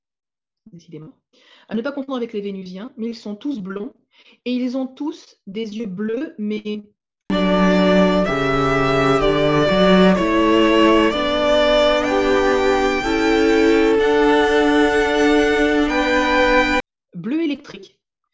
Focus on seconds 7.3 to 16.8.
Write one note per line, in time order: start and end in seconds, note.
7.30 8.26 F#3
7.30 8.25 D4
7.30 12.09 A4
7.30 8.25 D5
8.25 9.21 C#3
8.25 9.67 G4
8.25 9.20 E5
9.20 9.68 D3
9.20 10.15 D5
9.67 10.17 F#3
9.67 10.14 F#4
10.15 11.12 A3
10.15 11.13 E4
10.15 11.10 C#5
11.10 13.03 B3
11.10 13.03 D4
11.10 12.03 D5
12.03 13.03 G4
12.03 13.94 G5
13.03 13.98 C#4
13.03 13.99 E4
13.03 15.88 A4
13.98 15.87 D4
13.98 16.80 D4
13.98 15.88 F#5
15.87 16.80 B3
15.87 16.80 B4
15.87 16.80 G5